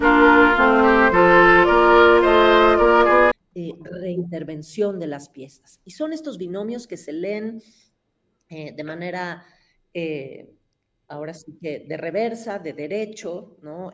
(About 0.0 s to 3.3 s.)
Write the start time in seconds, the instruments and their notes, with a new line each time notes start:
0.00 bassoon A#3, clarinet D4, oboe F4, flute A#4
0.56 bassoon A3, clarinet C4, flute C5
0.82 oboe G4
1.11 bassoon F3, clarinet F4, oboe A4
1.64 bassoon A#3, oboe A#4, flute D5
2.21 bassoon A3, oboe C5, flute D#5
2.77 bassoon A#3, oboe A#4, flute D5
3.05 bassoon B3, oboe G#4